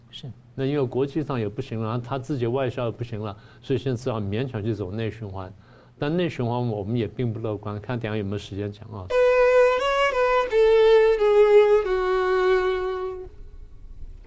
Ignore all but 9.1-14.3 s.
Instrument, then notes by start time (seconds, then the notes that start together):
violin
9.10 B4
9.79 C#5
10.11 B4
10.50 A4
11.18 G#4
11.84 F#4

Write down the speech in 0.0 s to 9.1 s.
是。那因为国际上也不行了，他自己外销也不行了，所以现在只好勉强去走内循环。但内循环我们也并不乐观，看等下有没有时间讲啊。